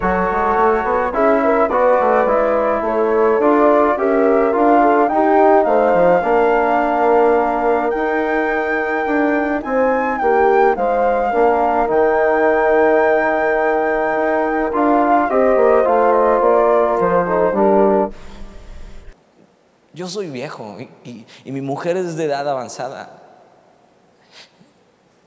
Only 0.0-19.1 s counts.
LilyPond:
<<
  \new Staff \with { instrumentName = "flute" } { \time 4/4 \tempo 4 = 106 cis''2 e''4 d''4~ | d''4 cis''4 d''4 e''4 | f''4 g''4 f''2~ | f''2 g''2~ |
g''4 gis''4 g''4 f''4~ | f''4 g''2.~ | g''2 f''4 dis''4 | f''8 dis''8 d''4 c''4 ais'4 | }
  \new Staff \with { instrumentName = "horn" } { \time 4/4 a'2 gis'8 ais'8 b'4~ | b'4 a'2 ais'4~ | ais'8 a'8 g'4 c''4 ais'4~ | ais'1~ |
ais'4 c''4 g'4 c''4 | ais'1~ | ais'2. c''4~ | c''4. ais'4 a'8 g'4 | }
  \new Staff \with { instrumentName = "trombone" } { \time 4/4 fis'2 e'4 fis'4 | e'2 f'4 g'4 | f'4 dis'2 d'4~ | d'2 dis'2~ |
dis'1 | d'4 dis'2.~ | dis'2 f'4 g'4 | f'2~ f'8 dis'8 d'4 | }
  \new Staff \with { instrumentName = "bassoon" } { \time 4/4 fis8 gis8 a8 b8 cis'4 b8 a8 | gis4 a4 d'4 cis'4 | d'4 dis'4 a8 f8 ais4~ | ais2 dis'2 |
d'4 c'4 ais4 gis4 | ais4 dis2.~ | dis4 dis'4 d'4 c'8 ais8 | a4 ais4 f4 g4 | }
>>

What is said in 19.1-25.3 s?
yo soy viejo y, y mi mujer es de edad avanzada.